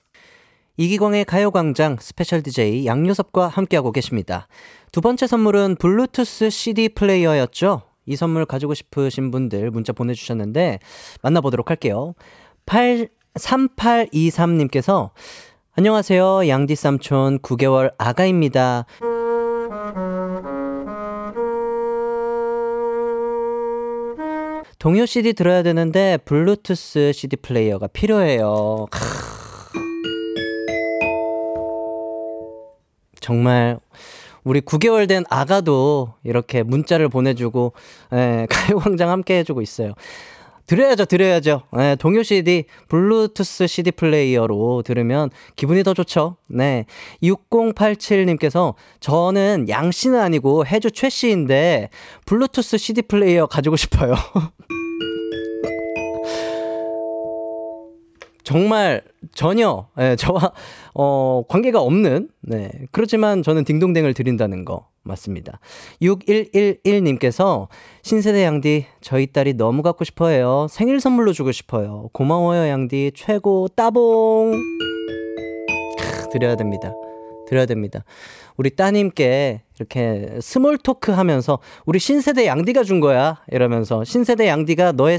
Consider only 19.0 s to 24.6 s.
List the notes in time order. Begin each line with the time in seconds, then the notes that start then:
19.00 A#3
19.69 G#3
19.94 F#3
20.42 C#3
20.85 G#3
21.34 A#3
24.16 D#4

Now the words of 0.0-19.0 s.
이기광의 가요광장 스페셜 DJ 양요섭과 함께하고 계십니다. 두 번째 선물은 블루투스 CD 플레이어였죠. 이 선물 가지고 싶으신 분들 문자 보내주셨는데 만나보도록 할게요. 8, 3823님께서 안녕하세요. 양디 삼촌 9개월 아가입니다.